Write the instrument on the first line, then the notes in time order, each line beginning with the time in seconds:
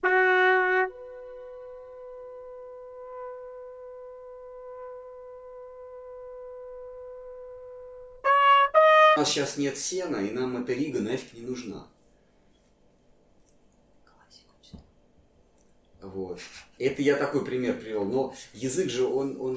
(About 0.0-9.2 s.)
trumpet
0.03 F#4
0.88 B4
8.24 C#5
8.74 D#5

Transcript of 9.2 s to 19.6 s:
нас сейчас нет сена, и нам эта Рига нафиг не нужна. Вот. Это я такой пример привел. Но язык же, он, он